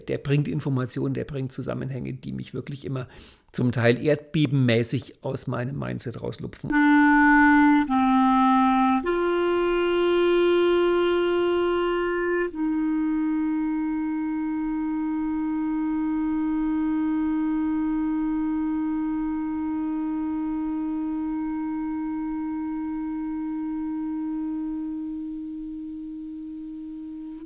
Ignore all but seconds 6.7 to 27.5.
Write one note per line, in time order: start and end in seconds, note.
6.70 7.85 D4
7.86 9.02 C4
9.03 12.49 F4
12.50 27.46 D#4